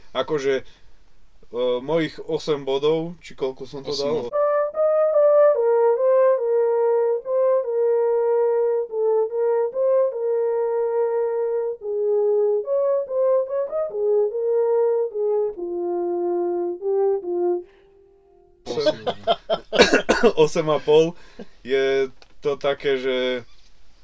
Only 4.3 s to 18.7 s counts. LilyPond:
\new Staff \with { instrumentName = "horn" } { \time 4/4 \tempo 4 = 144 d''4 dis''4 d''4 ais'4 | c''4 ais'2 c''4 | ais'2. a'4 | ais'4 c''4 ais'2~ |
ais'2 gis'2 | cis''4 c''4 cis''8 dis''8 gis'4 | ais'2 gis'4 f'4~ | f'2 g'4 f'4 | }